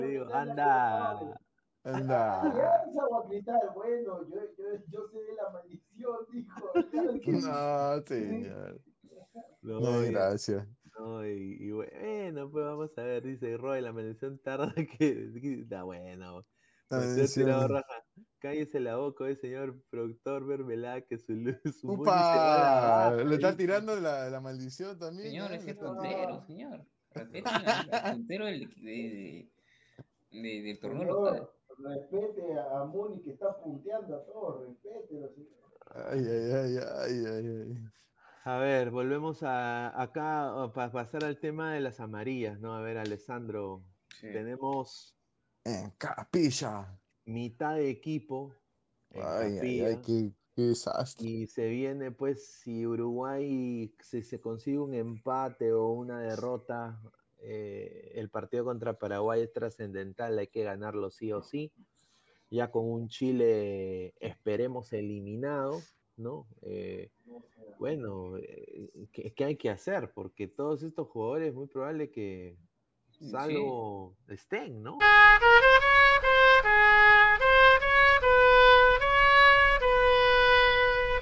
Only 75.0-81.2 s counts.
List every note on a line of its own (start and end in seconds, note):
75.00 75.39 G#4
75.41 75.61 A#4
75.61 75.80 C5
75.80 76.20 C#5
76.23 76.63 C5
76.63 77.40 G#4
77.40 77.80 C5
77.80 78.20 C#5
78.22 79.00 B4
79.00 79.80 C#5
79.80 81.20 B4